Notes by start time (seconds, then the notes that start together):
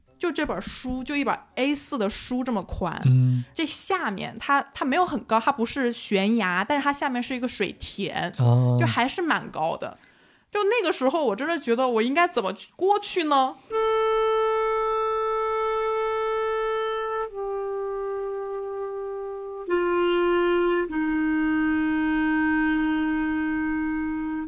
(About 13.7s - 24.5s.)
13.70 A4
17.29 G4
19.67 F4
20.88 D#4